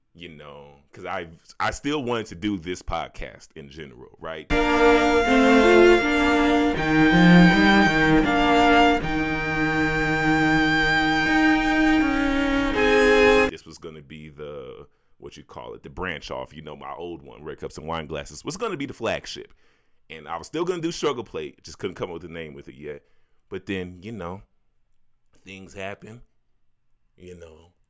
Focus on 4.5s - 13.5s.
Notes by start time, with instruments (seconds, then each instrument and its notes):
4.50 cello A#3, viola D4, violin A#4 F5
5.25 cello A3, viola C4, violin C5
5.63 viola F4
5.98 cello A#3, viola D4, violin A#4
6.75 cello D#3, viola D#4, violin G5
7.11 cello F3
7.53 cello G3
7.86 cello D#3
8.23 cello A#3, viola D4, violin F5
9.01 cello D#3, viola D#4, violin G5
11.26 cello D#4
12.01 cello C#4
12.74 cello C4, violin G#4 G#5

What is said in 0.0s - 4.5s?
You know, because I I still wanted to do this podcast in general, right?